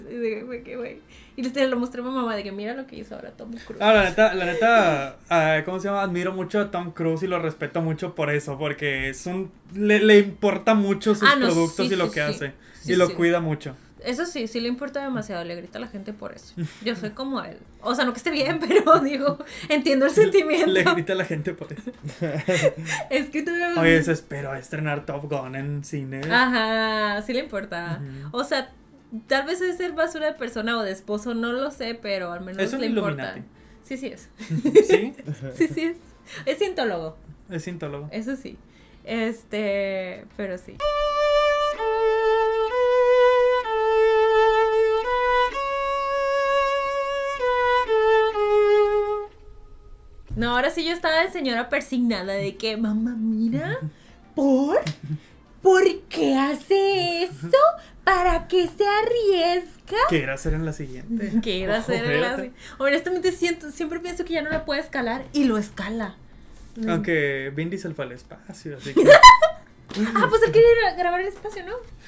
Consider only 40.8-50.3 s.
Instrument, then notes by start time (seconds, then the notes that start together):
violin
40.80 D5
41.78 A4
42.70 B4
43.63 A4
45.04 B4
45.53 C#5
47.39 B4
47.86 A4
48.33 G#4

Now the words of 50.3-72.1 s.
No, ahora sí yo estaba de señora persignada de que, mamá, mira, ¿por? ¿Por qué hace eso? ¿Para qué se arriesga? ¿Qué era hacer en la siguiente? Quiere hacer el Ojete. así. Honestamente siento, siempre pienso que ya no la puede escalar y lo escala. Aunque Vin Diesel fue al espacio, así que... Ah, pues él quería grabar el espacio, ¿no?